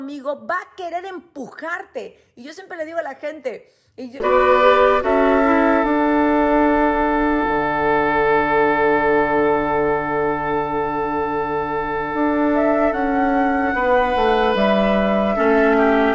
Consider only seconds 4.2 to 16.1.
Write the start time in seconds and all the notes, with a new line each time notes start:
4.20 B3 F#4 B4 D5
4.61 G4
5.00 C#4 F#4 A4 E5
5.43 E4
5.83 D4 F#5
7.47 D3
12.13 D4
12.54 E5
12.92 C#4 F#5
13.73 B3 B4
14.15 A3
14.54 G3 E5
15.35 A3 C#4 A4
15.77 G4